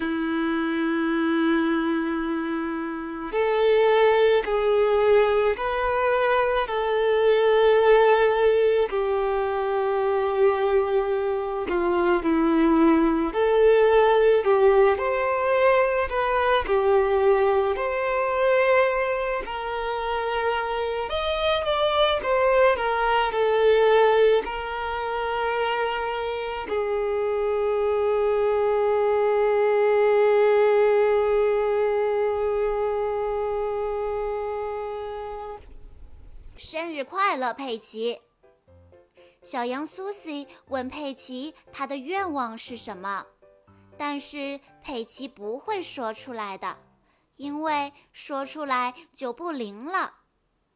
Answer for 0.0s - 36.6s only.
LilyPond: \new Staff \with { instrumentName = "violin" } { \time 4/4 \tempo 4 = 54 e'2. a'4 | gis'4 b'4 a'2 | g'2~ g'8 f'8 e'4 | a'4 g'8 c''4 b'8 g'4 |
c''4. ais'4. dis''8 d''8 | c''8 ais'8 a'4 ais'2 | gis'1~ | gis'1 | }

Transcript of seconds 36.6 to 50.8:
生日快乐，佩奇。小羊苏西问佩奇：“他的愿望是什么？”但是佩奇不会说出来的，因为说出来就不灵了。